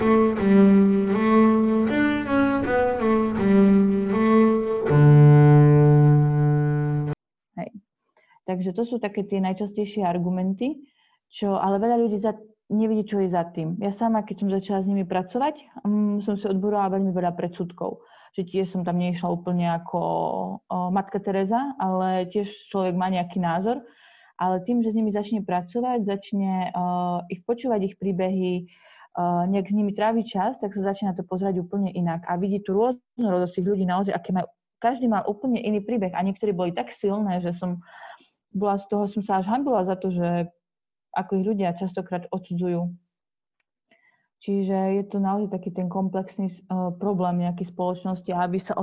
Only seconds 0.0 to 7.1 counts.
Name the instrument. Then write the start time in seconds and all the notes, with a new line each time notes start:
double bass
0.00 A3
0.38 G3
1.13 A3
1.89 D4
2.26 C#4
2.65 B3
2.99 A3
3.38 G3
4.12 A3
4.89 D3